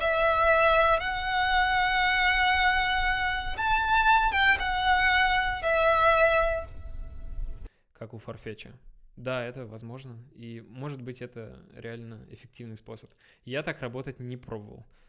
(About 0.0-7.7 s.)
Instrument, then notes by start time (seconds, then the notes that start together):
violin
0.00 E5
1.00 F#5
3.57 A5
4.31 G5
4.59 F#5
5.62 E5